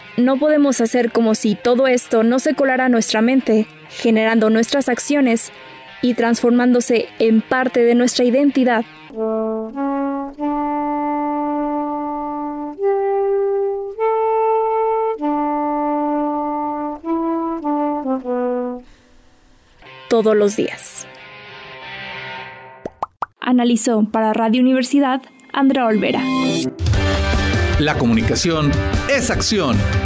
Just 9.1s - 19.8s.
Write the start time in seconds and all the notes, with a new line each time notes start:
9.10 A3
9.70 C#4
10.35 D4
12.74 G4
13.95 A4
15.16 D4
17.00 E4
17.60 D4
18.03 C4
18.21 B3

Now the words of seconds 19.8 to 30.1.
todos los días. Analizó para Radio Universidad Andrea Olvera. La comunicación es acción